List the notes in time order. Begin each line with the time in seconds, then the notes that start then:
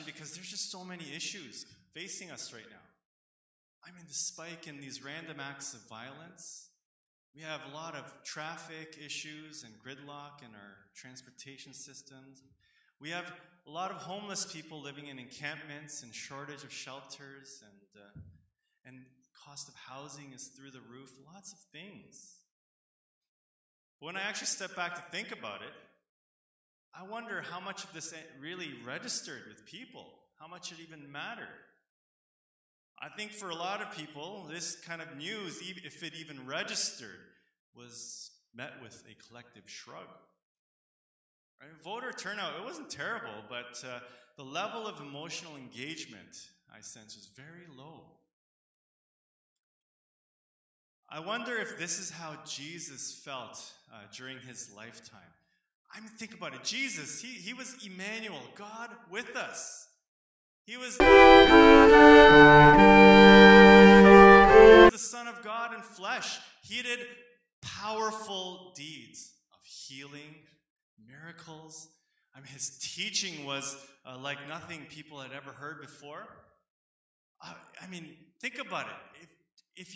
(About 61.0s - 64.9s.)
61.00 E4 G4 B4 G5
61.46 C#4 E4 A4
61.88 D4 F#5
62.30 D3
62.76 G3 A#4 G5
64.04 G4 D5
64.46 A3 A4 C5
64.69 F4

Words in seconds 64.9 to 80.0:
the Son of God in flesh. He did powerful deeds of healing, miracles, I mean, his teaching was uh, like nothing people had ever heard before. Uh, I mean, think about it. If, if